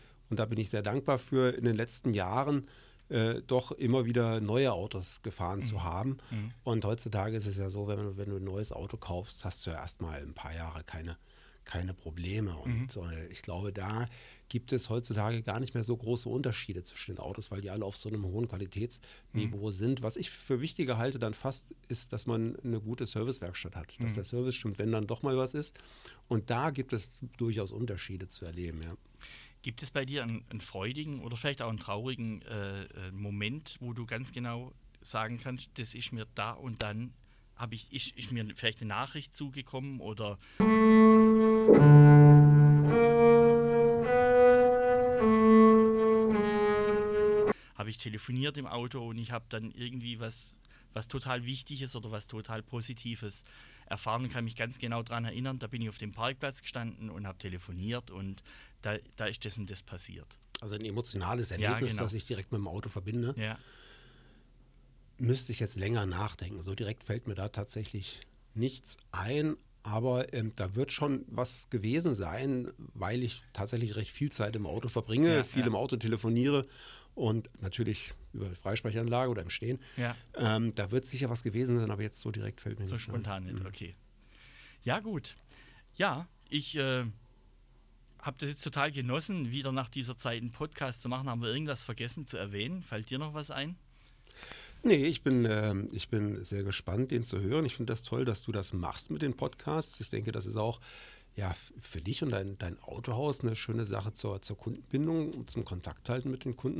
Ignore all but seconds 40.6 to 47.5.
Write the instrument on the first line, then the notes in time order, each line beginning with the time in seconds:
double bass
40.60 A3
41.76 D3
42.90 A#3
44.05 B3
45.20 A3
46.33 G#3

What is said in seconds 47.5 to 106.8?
habe ich telefoniert im Auto und ich habe dann irgendwie was, was total Wichtiges oder was total Positives erfahren und kann mich ganz genau daran erinnern, da bin ich auf dem Parkplatz gestanden und habe telefoniert und da, da ist das und das passiert. Also ein emotionales Ja, Erlebnis, genau. das ich direkt mit dem Auto verbinde. Ja. müsste ich jetzt länger nachdenken. So direkt fällt mir da tatsächlich nichts ein. Aber ähm, da wird schon was gewesen sein, weil ich tatsächlich recht viel Zeit im Auto verbringe, Ja, viel ja. im Auto telefoniere und natürlich über die Freisprechanlage oder im Stehen. Ja. Ähm, da wird sicher was gewesen sein, aber jetzt so direkt fällt mir So nichts spontan ein. nicht, okay. Ja, gut. Ja, ich äh, habe das jetzt total genossen, wieder nach dieser Zeit einen Podcast zu machen. Haben wir irgendwas vergessen zu erwähnen? Fällt dir noch was ein? Nee, ich bin, ähm, ich bin sehr gespannt, den zu hören. Ich finde das toll, dass du das machst mit den Podcasts. Ich denke, das ist auch ja, für dich und dein, dein Autohaus eine schöne Sache zur, zur Kundenbindung und zum Kontakt halten mit den Kunden.